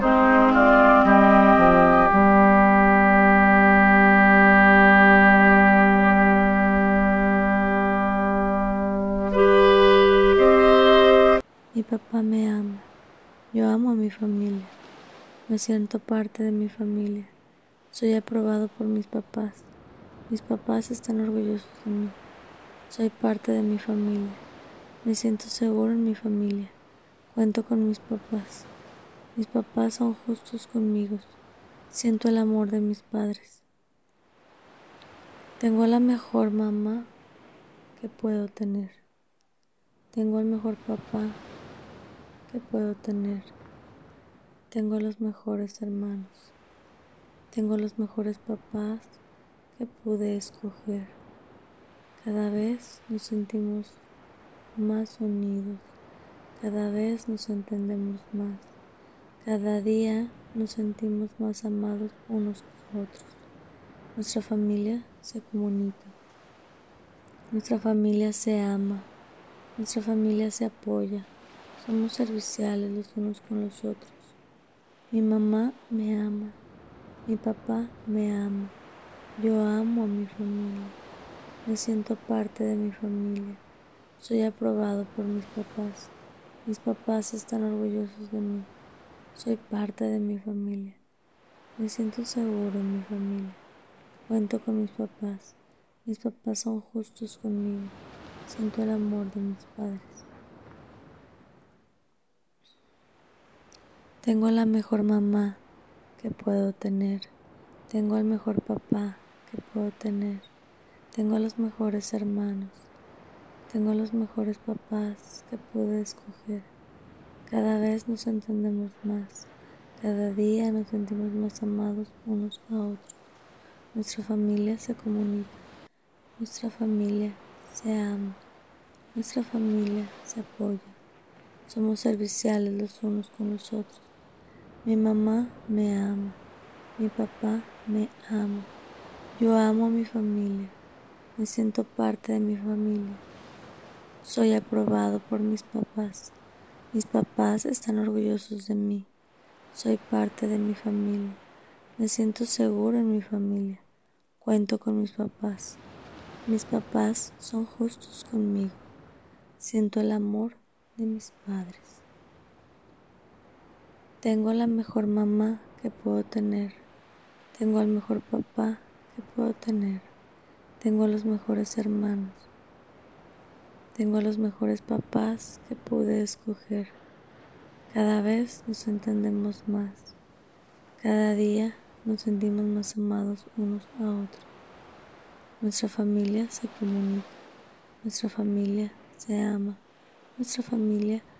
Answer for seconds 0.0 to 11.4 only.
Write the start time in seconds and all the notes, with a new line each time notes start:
0.00 G#3 C4 D#4 C5
0.53 F4 D5
1.03 G3 G4 D#5
1.57 F3
2.07 G3 B3 D5
9.31 G4 B4
10.35 C4 C5 D#5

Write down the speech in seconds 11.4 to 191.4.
Mi papá me ama. Yo amo a mi familia. Me siento parte de mi familia. Soy aprobado por mis papás. Mis papás están orgullosos de mí. Soy parte de mi familia. Me siento seguro en mi familia. Cuento con mis papás. Mis papás son justos conmigo. Siento el amor de mis padres. Tengo la mejor mamá que puedo tener. Tengo el mejor papá que puedo tener. Tengo los mejores hermanos. Tengo los mejores papás que pude escoger. Cada vez nos sentimos más unidos. Cada vez nos entendemos más. Cada día nos sentimos más amados unos con otros. Nuestra familia se comunica. Nuestra familia se ama. Nuestra familia se apoya. Somos serviciales los unos con los otros. Mi mamá me ama. Mi papá me ama. Yo amo a mi familia. Me siento parte de mi familia. Soy aprobado por mis papás. Mis papás están orgullosos de mí. Soy parte de mi familia. Me siento seguro en mi familia. Cuento con mis papás. Mis papás son justos conmigo. Siento el amor de mis padres. Tengo la mejor mamá que puedo tener. Tengo el mejor papá que puedo tener. Tengo los mejores hermanos. Tengo los mejores papás que pude escoger. Cada vez nos entendemos más. Cada día nos sentimos más amados unos a otros. Nuestra familia se comunica. Nuestra familia se ama. Nuestra familia se apoya. Somos serviciales los unos con los otros. Mi mamá me ama. Mi papá me ama. Yo amo a mi familia. Me siento parte de mi familia. Soy aprobado por mis papás. Mis papás están orgullosos de mí. Soy parte de mi familia. Me siento seguro en mi familia. Cuento con mis papás. Mis papás son justos conmigo. Siento el amor de mis padres. Tengo la mejor mamá que puedo tener. Tengo el mejor papá que puedo tener. Tengo los mejores hermanos. Tengo los mejores papás que pude escoger. Cada vez nos entendemos más. Cada día nos sentimos más amados unos a otros. Nuestra familia se comunica. Nuestra familia se ama. Nuestra familia